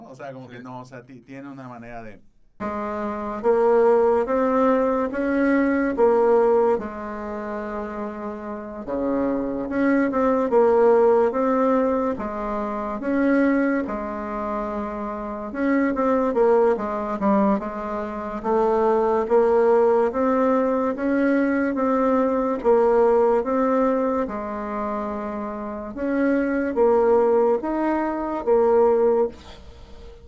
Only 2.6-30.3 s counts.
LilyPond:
\new Staff \with { instrumentName = "bassoon" } { \time 4/4 \tempo 4 = 72 gis4 ais4 c'4 cis'4 | ais4 gis2~ gis8 cis8~ | cis8 cis'8 c'8 ais4 c'4 gis8~ | gis8 cis'4 gis2 cis'8 |
c'8 ais8 gis8 g8 gis4 a4 | ais4 c'4 cis'4 c'4 | ais4 c'4 gis2 | cis'4 ais4 dis'4 ais4 | }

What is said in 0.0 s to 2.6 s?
O sea, como Sí. que no, o sea, ti- tiene una manera de,